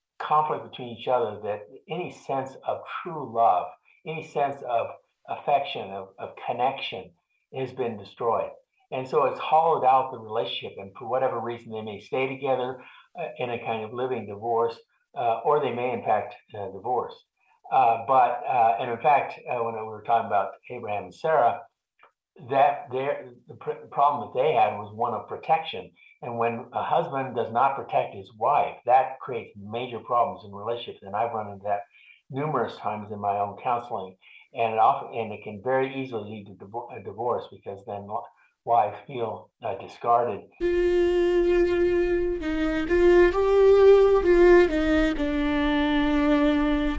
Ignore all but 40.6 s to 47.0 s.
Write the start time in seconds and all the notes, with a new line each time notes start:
40.60 F4
42.41 D#4
42.88 F4
43.32 G4
44.23 F4
44.68 D#4
45.17 D4